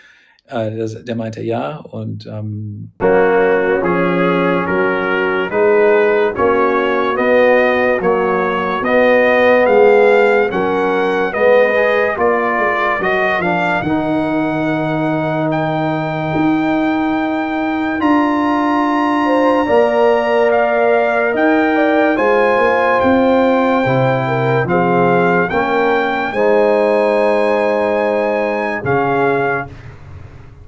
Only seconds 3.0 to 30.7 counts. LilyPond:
<<
  \new Staff \with { instrumentName = "trumpet" } { \time 4/4 \tempo 4 = 72 fis'4 gis'4 ais'4 b'4 | cis''4 dis''4 cis''4 dis''4 | f''4 fis''4 dis''4 d''4 | dis''8 f''8 fis''2 g''4~ |
g''2 ais''2~ | ais''4 f''4 g''4 gis''4 | g''2 f''4 g''4 | gis''2. f''4 | }
  \new Staff \with { instrumentName = "horn" } { \time 4/4 cis'2 fis'4 gis'4 | fis'1 | gis'4 ais'4 b'4 ais'4~ | ais'1~ |
ais'2.~ ais'8 c''8 | d''2 dis''8 d''8 c''4~ | c''4. ais'8 gis'4 ais'4 | c''2. gis'4 | }
  \new Staff \with { instrumentName = "trombone" } { \time 4/4 ais4 cis'2 dis'4 | cis'4 b4 fis4 b4~ | b4 cis'4 b8 gis'8 f'4 | fis'8 d'8 dis'2.~ |
dis'2 f'2 | ais'2. f'4~ | f'4 e'4 c'4 cis'4 | dis'2. cis'4 | }
  \new Staff \with { instrumentName = "tuba" } { \time 4/4 fis4 f4 fis4 gis4 | ais4 b4 ais4 b4 | gis4 fis4 gis4 ais8 gis8 | fis8 f8 dis2. |
dis'2 d'2 | ais2 dis'4 gis8 ais8 | c'4 c4 f4 ais4 | gis2. cis4 | }
>>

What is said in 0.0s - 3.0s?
der meinte ja und ähm,